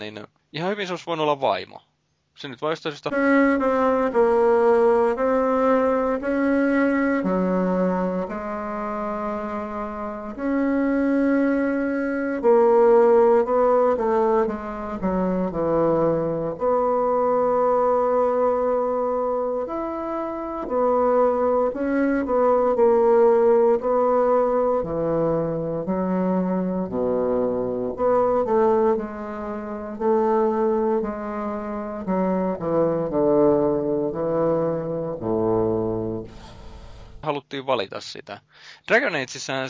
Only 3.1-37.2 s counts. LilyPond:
\new Staff \with { instrumentName = "bassoon" } { \time 4/4 \tempo 4 = 58 cis'8 c'8 ais4 c'4 cis'4 | fis4 gis2 cis'4~ | cis'4 ais4 b8 a8 gis8 fis8 | e4 b2. |
e'4 b4 cis'8 b8 ais4 | b4 e4 fis4 b,4 | b8 a8 gis4 a4 gis4 | fis8 e8 d4 e4 a,4 | }